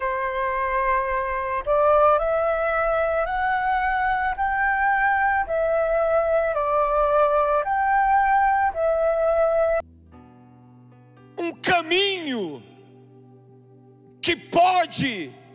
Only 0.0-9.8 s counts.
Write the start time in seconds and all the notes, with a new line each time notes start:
0.00 C5
1.65 D5
2.18 E5
3.25 F#5
4.36 G5
5.46 E5
6.54 D5
7.64 G5
8.73 E5